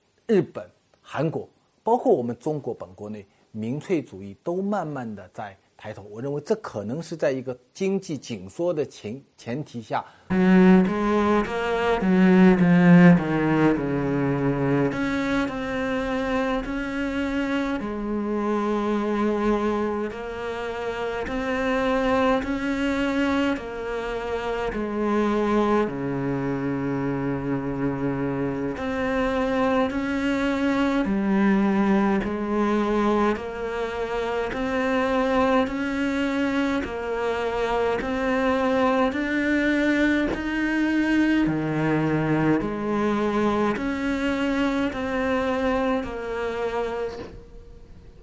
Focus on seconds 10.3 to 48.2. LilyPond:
\new Staff \with { instrumentName = "cello" } { \time 4/4 \tempo 4 = 52 fis8 gis8 ais8 fis8 f8 dis8 cis4 | cis'8 c'4 cis'4 gis4.~ | gis8 ais4 c'4 cis'4 ais8~ | ais8 gis4 cis2~ cis8 |
c'4 cis'4 g4 gis4 | ais4 c'4 cis'4 ais4 | c'4 d'4 dis'4 dis4 | gis4 cis'4 c'4 ais4 | }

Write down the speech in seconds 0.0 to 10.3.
日本、韩国，包括我们中国本国内，民粹主义都慢慢的在抬头。我认为这可能是在一个经济紧缩的前前提下，